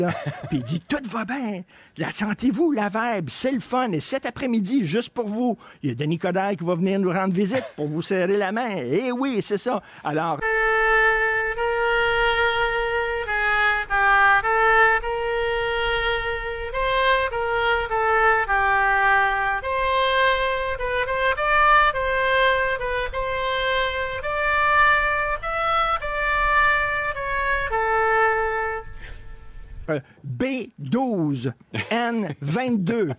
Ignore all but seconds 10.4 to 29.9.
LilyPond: \new Staff \with { instrumentName = "oboe" } { \time 4/4 \tempo 4 = 104 a'2 ais'2~ | ais'4 gis'4 g'4 a'4 | ais'2. c''4 | ais'4 a'4 g'2 |
c''2 b'8 c''8 d''4 | c''4. b'8 c''2 | d''2 e''4 d''4~ | d''4 cis''4 a'2 | }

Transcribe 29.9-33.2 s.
euh, B12, N20.